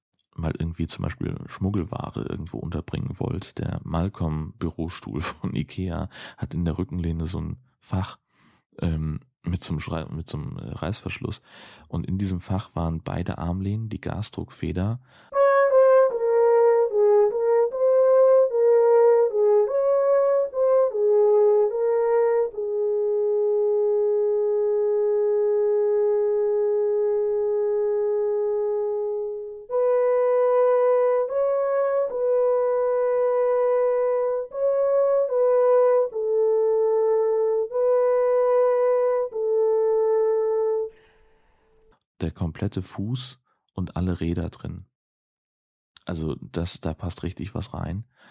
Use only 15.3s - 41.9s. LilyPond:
\new Staff \with { instrumentName = "horn" } { \time 4/4 \tempo 4 = 75 cis''8 c''8 ais'4 gis'8 ais'8 c''4 | ais'4 gis'8 cis''4 c''8 gis'4 | ais'4 gis'2.~ | gis'1~ |
gis'2 b'2 | cis''4 b'2. | cis''4 b'4 a'2 | b'2 a'2 | }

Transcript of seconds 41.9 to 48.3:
der komplette Fuß und alle Räder drin. Also das, da passt richtig was rein,